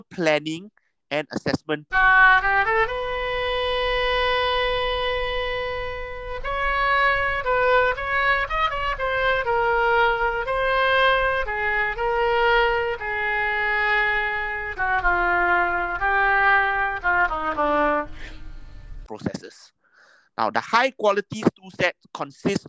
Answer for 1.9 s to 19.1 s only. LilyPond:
\new Staff \with { instrumentName = "oboe" } { \time 4/4 \tempo 4 = 119 fis'4 g'8 a'8 b'2~ | b'1~ | b'4 cis''2 b'4 | cis''4 dis''8 cis''8 c''4 ais'4~ |
ais'4 c''2 gis'4 | ais'2 gis'2~ | gis'4. fis'8 f'2 | g'2 f'8 dis'8 d'4 | }